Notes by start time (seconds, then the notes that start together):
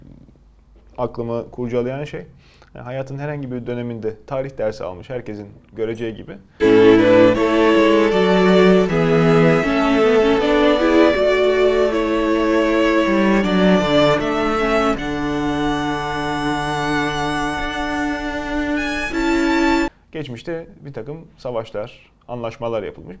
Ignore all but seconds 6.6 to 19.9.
6.60 A2 C#4 E4 A4
6.97 D4 B4
7.35 A3 E4 A4 C#5
7.76 G#3
8.10 F#3 F#4 D5
8.87 E3 B3 G#4 E5
9.62 A3 C#4 A4
10.02 B3
10.21 C#4
10.37 B3 D4 D5
10.79 E4 G#4
11.13 A3 F#4 A4
11.90 E4 C#5
13.06 G3
13.42 F#3 D4 D5
13.81 D3
14.18 A3 E5
14.59 C#4
14.95 D3 D4 F#5
17.58 D4
18.76 G#5
19.12 C#4 E4 A5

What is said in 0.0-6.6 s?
aklımı kurcalayan şey yani hayatın herhangi bir döneminde tarih dersi almış herkesin göreceği gibi